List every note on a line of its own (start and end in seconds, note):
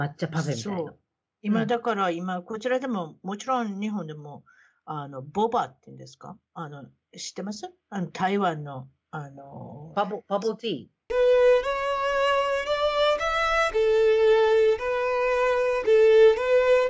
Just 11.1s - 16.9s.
11.10 11.63 B4
11.63 12.66 C#5
12.66 13.18 D5
13.19 13.71 E5
13.73 14.78 A4
14.78 15.84 B4
15.85 16.36 A4
16.36 16.89 B4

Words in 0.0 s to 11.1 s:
抹茶パフェみたいなそう。今、うんだから今、こちらでも、もちろん日本でも、あの、ボバって言うんですか？あの、知ってます？あの、台湾の、あの、バボ、バボティー。